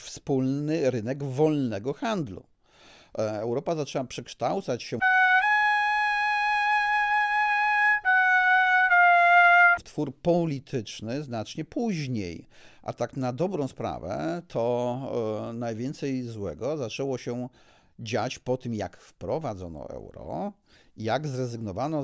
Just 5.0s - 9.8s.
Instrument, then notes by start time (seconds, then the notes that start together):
trumpet
5.00 F#5
5.41 G#5
8.03 F#5
8.89 F5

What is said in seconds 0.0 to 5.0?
wspólny rynek wolnego handlu. E, Europa zaczęła przekształcać się